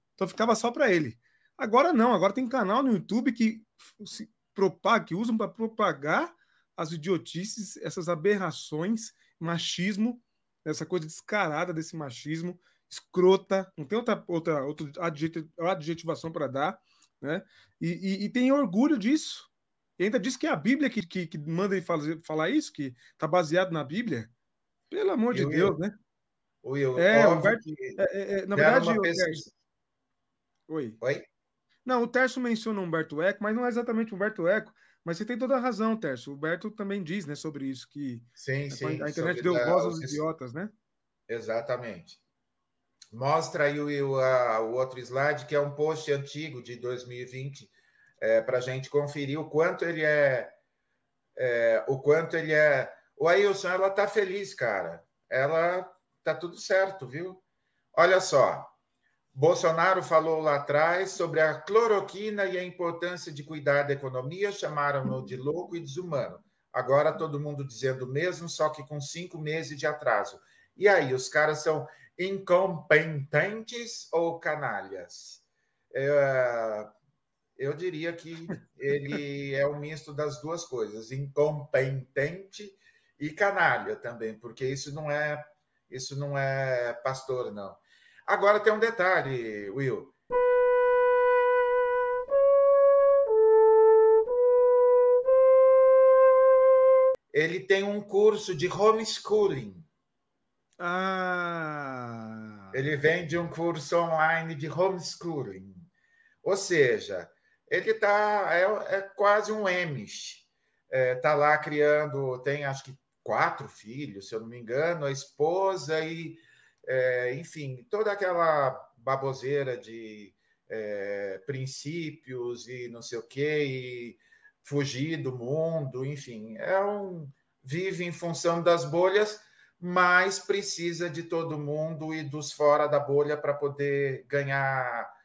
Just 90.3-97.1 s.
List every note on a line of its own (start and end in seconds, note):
90.30 92.27 B4
92.28 93.26 C#5
93.26 94.25 A4
94.26 95.24 B4
95.24 97.15 C5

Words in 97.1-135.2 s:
Ele tem um curso de homeschooling. Ah. Ele vem de um curso online de homeschooling. Ou seja, ele tá é, é quase um Emish. É, tá lá criando, tem acho que quatro filhos, se eu não me engano, a esposa e, é, enfim, toda aquela baboseira de é, princípios e não sei o quê, e fugir do mundo, enfim, é um vive em função das bolhas, mas precisa de todo mundo e dos fora da bolha para poder ganhar,